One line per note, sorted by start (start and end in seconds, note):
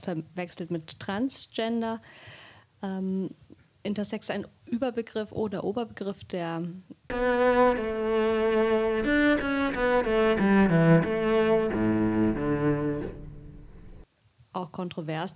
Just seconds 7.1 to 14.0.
7.10 7.76 B3
7.76 9.04 A3
9.04 9.37 D4
9.40 9.73 C#4
9.74 10.04 B3
10.04 10.37 A3
10.39 10.69 G3
10.69 11.02 E3
11.04 11.70 A3
11.73 12.35 A2
12.35 13.01 D3